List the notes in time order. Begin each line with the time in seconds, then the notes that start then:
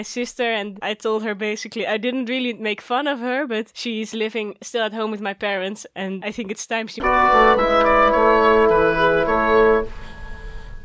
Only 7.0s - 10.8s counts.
7.00 B3 F#4 B4 D5
7.32 A3
7.56 G#3 E4 E5
7.84 D5
8.11 A3 C#5
8.43 A4
8.69 E3 B4
8.97 G#4
9.26 A3 A4 C#5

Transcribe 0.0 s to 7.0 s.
sister and I told her basically I didn't really make fun of her, but she's living still at home with my parents and I think it's time she